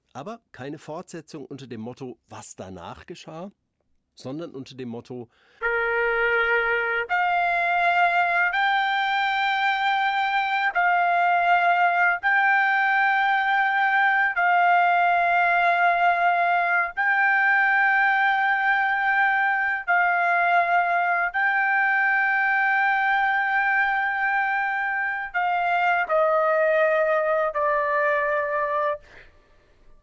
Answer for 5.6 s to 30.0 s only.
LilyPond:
\new Staff \with { instrumentName = "trumpet" } { \time 4/4 \tempo 4 = 82 ais'2 f''2 | g''2. f''4~ | f''4 g''2. | f''2.~ f''8 g''8~ |
g''2.~ g''8 f''8~ | f''4. g''2~ g''8~ | g''2. f''4 | dis''2 d''2 | }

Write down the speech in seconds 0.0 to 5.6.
Aber keine Fortsetzung unter dem Motto, was danach geschah, sondern unter dem Motto,